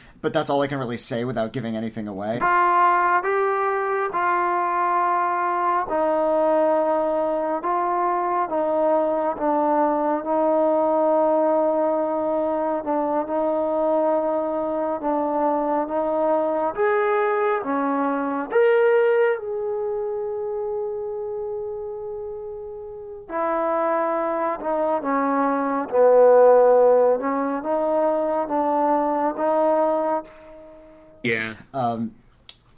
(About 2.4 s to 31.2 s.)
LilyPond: \new Staff \with { instrumentName = "trombone" } { \time 4/4 \tempo 4 = 69 f'4 g'4 f'2 | dis'2 f'4 dis'4 | d'4 dis'2. | d'8 dis'2 d'4 dis'8~ |
dis'8 gis'4 cis'4 ais'4 gis'8~ | gis'1 | e'4. dis'8 cis'4 b4~ | b8 cis'8 dis'4 d'4 dis'4 | }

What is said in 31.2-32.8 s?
Yeah. Um,